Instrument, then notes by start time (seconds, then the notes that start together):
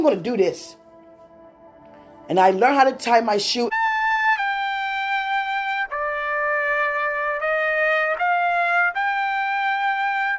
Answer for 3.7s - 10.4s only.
trumpet
3.70 A5
4.37 G5
5.90 D5
7.40 D#5
8.18 F5
8.94 G5